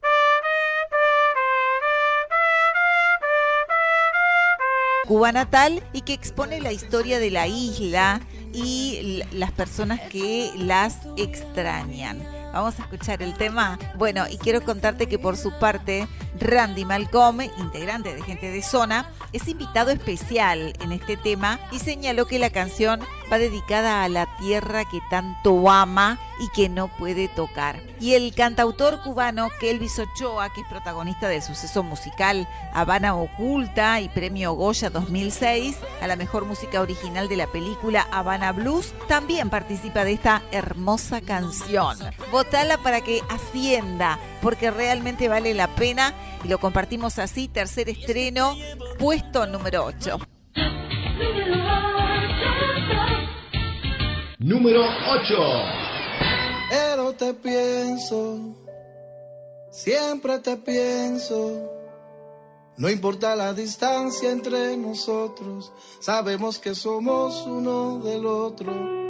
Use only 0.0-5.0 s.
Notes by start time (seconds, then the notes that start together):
0.02 D5
0.42 D#5
0.91 D5
1.35 C5
1.80 D5
2.30 E5
2.74 F5
3.21 D5
3.68 E5
4.12 F5
4.59 C5